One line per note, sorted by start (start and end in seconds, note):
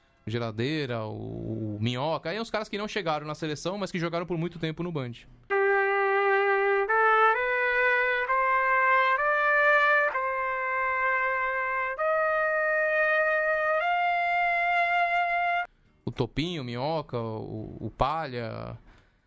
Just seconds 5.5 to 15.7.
5.50 6.88 G4
6.88 7.34 A4
7.34 8.26 B4
8.28 9.17 C5
9.17 10.09 D5
10.13 11.97 C5
11.97 13.80 D#5
13.80 15.65 F5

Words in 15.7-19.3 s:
O Topinho, o Minhoca, o, o Palha.